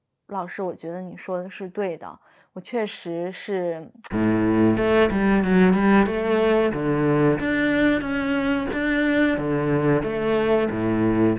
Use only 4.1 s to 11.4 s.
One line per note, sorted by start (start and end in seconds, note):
4.12 4.77 A2
4.77 5.10 A3
5.10 5.44 G3
5.44 5.73 F#3
5.73 6.06 G3
6.06 6.72 A3
6.73 7.39 D3
7.39 8.01 D4
8.01 8.66 C#4
8.72 9.37 D4
9.37 10.03 D3
10.03 10.68 A3
10.70 11.36 A2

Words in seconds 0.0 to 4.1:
：“老师，我觉得你说的是对的，我确实是